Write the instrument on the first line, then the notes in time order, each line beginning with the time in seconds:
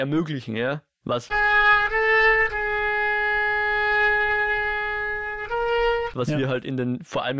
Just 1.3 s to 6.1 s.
oboe
1.30 G#4
1.90 A4
2.50 G#4
5.49 A#4